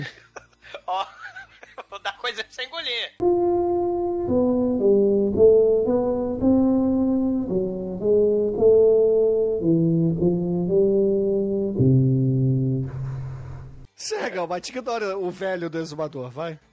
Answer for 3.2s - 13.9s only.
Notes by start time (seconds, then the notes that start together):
3.20 F4
4.28 B3
4.79 G3
5.35 A3
5.85 B3
6.40 C4
7.49 F#3
8.00 G#3
8.57 A3
9.60 E3
10.19 F3
10.68 G3
11.78 C3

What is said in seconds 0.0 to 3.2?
Ó, vou dar coisa pra você engolir.